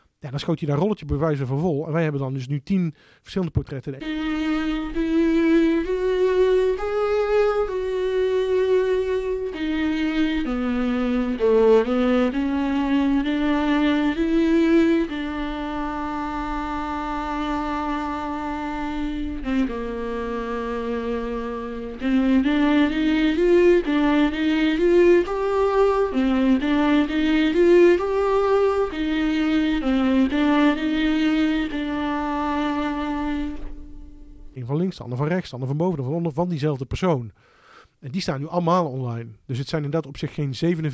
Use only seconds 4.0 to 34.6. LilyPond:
\new Staff \with { instrumentName = "viola" } { \time 4/4 \tempo 4 = 65 dis'4 e'4 fis'4 gis'4 | fis'2 dis'4 b4 | a8 b8 cis'4 d'4 e'4 | d'1~ |
d'8. c'16 ais2~ ais8 c'8 | d'8 dis'8 f'8 d'8 dis'8 f'8 g'4 | c'8 d'8 dis'8 f'8 g'4 dis'4 | c'8 d'8 dis'4 d'2 | }